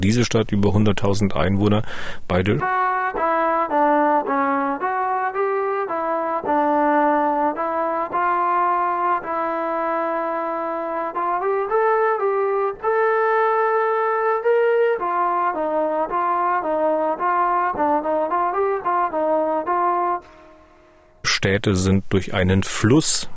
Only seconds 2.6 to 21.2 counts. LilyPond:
\new Staff \with { instrumentName = "trombone" } { \time 4/4 \tempo 4 = 109 fis'4 e'4 d'4 cis'4 | fis'4 g'4 e'4 d'4~ | d'4 e'4 f'2 | e'2.~ e'8 f'8 |
g'8 a'4 g'4 a'4.~ | a'4. ais'4 f'4 dis'8~ | dis'8 f'4 dis'4 f'4 d'8 | dis'8 f'8 g'8 f'8 dis'4 f'4 | }